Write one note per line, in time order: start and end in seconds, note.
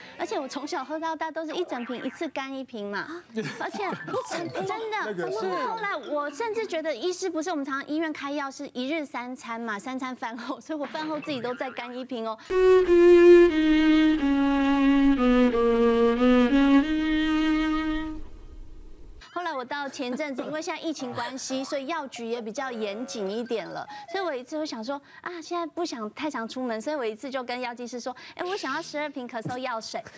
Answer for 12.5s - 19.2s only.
12.50 12.83 F#4
12.87 13.49 F4
13.49 14.16 D#4
14.19 15.17 C#4
15.17 15.50 B3
15.52 16.17 A#3
16.17 16.49 B3
16.49 16.82 C#4
16.82 18.15 D#4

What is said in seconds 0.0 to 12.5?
而且我从小喝到大都是一整瓶，一次干一瓶嘛。而且真的，后来我甚至觉得医师不是我们常常医院开药是一日三餐嘛，三餐饭后，所以我饭后自己都在干一瓶哦。